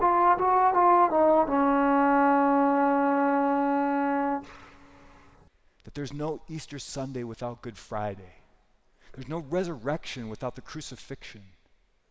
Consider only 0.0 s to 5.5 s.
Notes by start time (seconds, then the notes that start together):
0.00 F4
0.38 F#4
0.73 F4
1.10 D#4
1.47 C#4